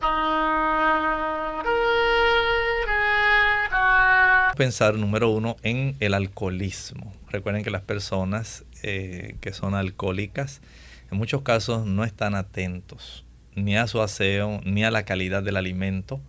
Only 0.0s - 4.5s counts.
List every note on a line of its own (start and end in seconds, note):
0.01 1.64 D#4
1.64 2.86 A#4
2.86 3.68 G#4
3.71 4.53 F#4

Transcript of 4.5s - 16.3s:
pensar, número uno, en el alcoholismo. Recuerden que las personas eh, que son alcohólicas, en muchos casos no están atentos ni a su aseo, ni a la calidad del alimento